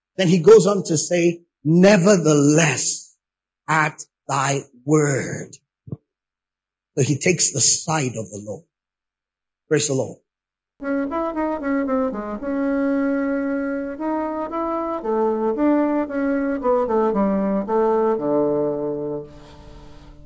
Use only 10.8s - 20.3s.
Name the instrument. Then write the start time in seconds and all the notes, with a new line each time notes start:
bassoon
10.80 C#4
11.10 E4
11.34 D#4
11.60 C#4
11.86 C4
12.11 G#3
12.41 C#4
13.97 D#4
14.50 E4
15.02 A3
15.55 D4
16.08 C#4
16.61 B3
16.87 A3
17.13 G3
17.66 A3
18.18 D3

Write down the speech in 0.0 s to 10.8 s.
Then he goes on to say, nevertheless, at thy word. So he takes the side of the Lord. Praise the Lord.